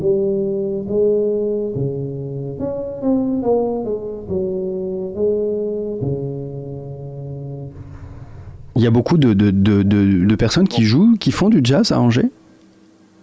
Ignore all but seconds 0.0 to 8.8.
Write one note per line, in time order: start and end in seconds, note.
0.00 0.86 G3
0.88 1.73 G#3
1.75 2.58 C#3
2.58 3.01 C#4
3.01 3.42 C4
3.42 3.85 A#3
3.85 4.27 G#3
4.28 5.14 F#3
5.14 6.00 G#3
6.01 7.73 C#3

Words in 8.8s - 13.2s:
Il y a beaucoup de, de, personnes qui jouent, qui font du jazz à Angers?